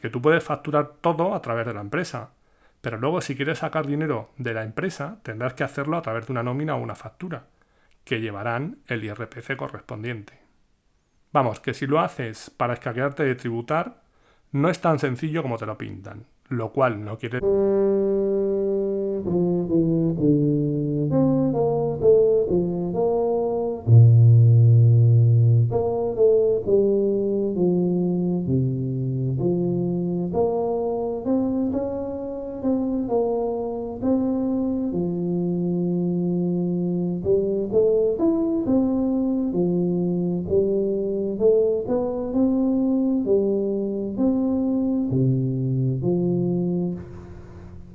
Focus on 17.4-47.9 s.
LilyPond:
\new Staff \with { instrumentName = "tuba" } { \time 4/4 \tempo 4 = 65 g2 f8 e8 d4 | c'8 ais8 a8 f8 ais4 ais,4~ | ais,4 ais8 a8 g4 f4 | c4 f4 ais4 c'8 cis'8~ |
cis'8 c'8 ais4 c'4 f4~ | f4. g8 a8 e'8 c'4 | f4 g4 a8 b8 c'4 | g4 c'4 c4 f4 | }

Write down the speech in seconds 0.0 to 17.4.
que tú puedes facturar todo a través de la empresa, pero luego si quieres sacar dinero de la empresa tendrás que hacerlo a través de una nómina o una factura, que llevarán el IRPC correspondiente. Vamos, que si lo haces para escaquearte de tributar, no es tan sencillo como te lo pintan, lo cual no quiere